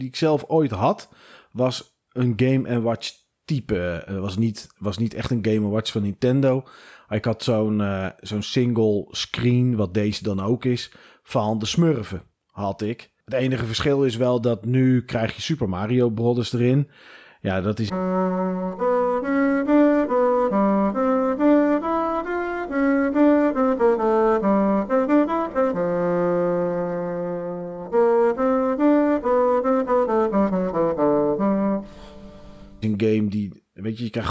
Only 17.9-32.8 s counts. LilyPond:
\new Staff \with { instrumentName = "bassoon" } { \time 4/4 \tempo 4 = 138 fis2 b4 cis'4 | d'4 b4 g4 c'4 | d'4 e'4 f'4 cis'4 | d'4 c'8 ais8 a4 g4 |
c'8 d'8 e'8 c'8 f2~ | f2. ais4 | c'4 d'4 b4 c'8 b8 | a8 g8 fis8 e8 d4 g4 | }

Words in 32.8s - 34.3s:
een game die, weet je, je krijgt